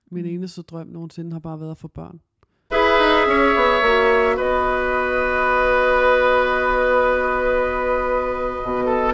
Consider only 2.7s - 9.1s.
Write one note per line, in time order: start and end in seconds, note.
2.70 2.98 E4
2.70 3.81 G#4
2.70 3.27 B4
2.70 4.37 E5
2.98 3.26 D#4
3.26 3.54 C#4
3.26 4.36 C#5
3.55 3.81 B3
3.81 4.37 A#3
3.81 9.13 F#4
4.36 8.60 B3
4.36 8.85 B4
4.36 9.13 D#5
8.63 9.13 B2
8.86 9.13 A4